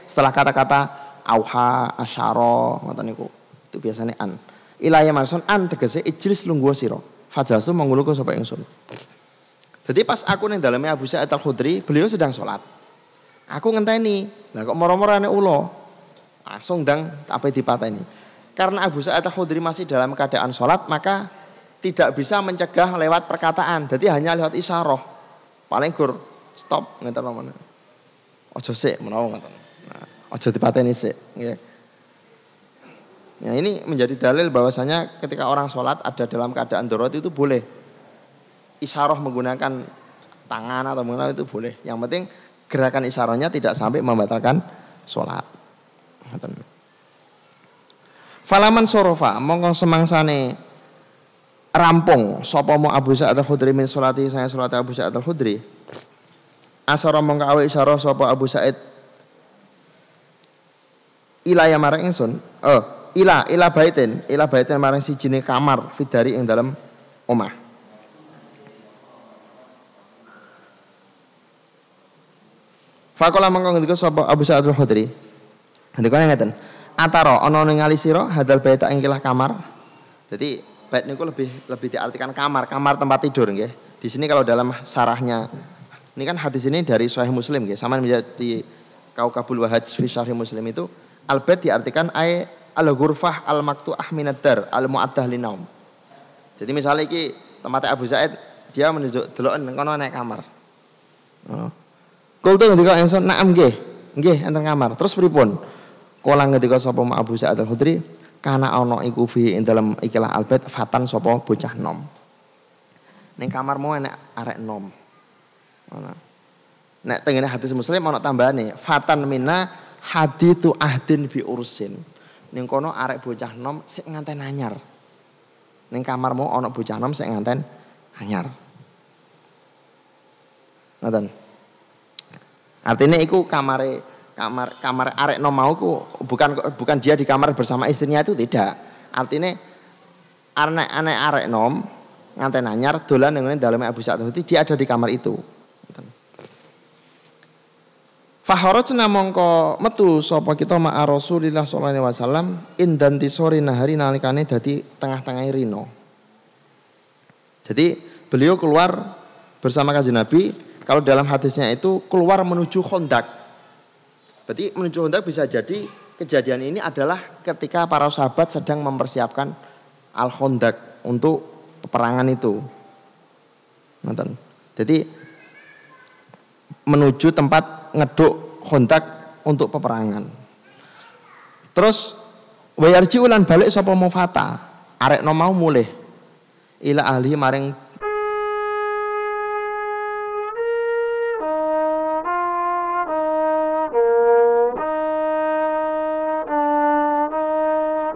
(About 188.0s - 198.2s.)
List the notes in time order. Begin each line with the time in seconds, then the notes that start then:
188.01 G#4
190.55 A#4
191.40 D#4
192.24 F4
193.07 D#4
193.91 A#3
194.77 D#4
196.46 D4
197.30 D#4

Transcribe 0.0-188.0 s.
setelah kata-kata auha, asyara, ngoten niku. Itu biasanya an. Ilaya marson an tegese ijlis lungguh sira. Fajalsu menguluku sapa ingsun. Jadi pas aku ning daleme Abu Sa'id Al-Khudri, beliau sedang sholat. Aku ngenteni. Lah kok moro-moro ane ulo. Langsung dang apa dipateni. Karena Abu Sa'id Al-Khudri masih dalam keadaan sholat, maka tidak bisa mencegah lewat perkataan. Jadi hanya lewat isyarah. Paling gur stop ngeten nomor. Ojo sik menawa ngoten. Nah, ojo dipateni sik, nggih. Ya ini menjadi dalil bahwasanya ketika orang sholat ada dalam keadaan darurat itu boleh isyarah menggunakan tangan atau menggunakan itu boleh. Yang penting gerakan isyarahnya tidak sampai membatalkan sholat. Falaman sorofa mongko semangsane rampung sapa mo Abu Sa'id Al-Khudri min salati saya salat Abu Sa'id Al-Khudri. Asara mongko awe isyarah sapa Abu Sa'id ila ya marang ingsun. Oh, ila ila baitin, ila baitin marang sijine kamar fidari ing dalam omah. Fakola mangko ngendika sapa Abu Sa'id Al-Khudri. Ngendika ngeten. Ataro ana ningali sira hadal baita ing kamar. Jadi bait niku lebih lebih diartikan kamar, kamar tempat tidur nggih. Di sini kalau dalam sarahnya ini kan hadis ini dari Sahih Muslim nggih. Sama menjadi Kaukabul Wahaj fi Sahih Muslim itu al bait diartikan ay al ghurfah al maktu'ah minad dar al mu'addah linaum. Jadi misalnya iki tempatnya Abu Zaid dia menunjuk deloken kono naik kamar. Oh. Kultu ngendika ingsun na'am nggih. Nggih enten kamar. Terus pripun? Kala ngendika sapa Abu Sa'id Al-Khudri, kana ana iku fi ing ikilah albet fatan sapa bocah nom. Ning kamarmu enek arek nom. Ngono. Nek tengene hadis Muslim ana tambahane, fatan minna hadithu ahdin bi ursin. Ning kono arek bocah nom sik nganten anyar. Ning kamarmu ana bocah nom sik nganten anyar. Ngoten. Artinya itu kamar kamar kamar arek no mau ku bukan bukan dia di kamar bersama istrinya itu tidak. Artinya anek anek arek nom nganten anyar dolan dengan dalam Abu Sa'id dia ada di kamar itu. Faharajna mongko metu sapa kita ma Rasulillah sallallahu alaihi wasallam indan tisori nahari nalikane dadi tengah-tengah rino. Jadi beliau keluar bersama kanjeng Nabi kalau dalam hadisnya itu keluar menuju Khondak. Berarti menuju Khondak bisa jadi kejadian ini adalah ketika para sahabat sedang mempersiapkan Al Khondak untuk peperangan itu. Nonton. Jadi menuju tempat ngeduk Khondak untuk peperangan. Terus wayarji ulan balik sapa fata. Arek no mau mulih. Ila ahli maring